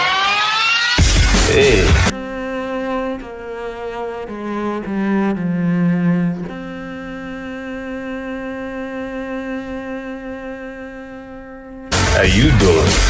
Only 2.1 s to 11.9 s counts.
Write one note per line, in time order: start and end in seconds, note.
2.10 3.19 C4
3.20 4.27 A#3
4.27 4.82 G#3
4.86 5.35 G3
5.35 6.44 F3
6.48 11.91 C4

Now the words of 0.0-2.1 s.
Hey,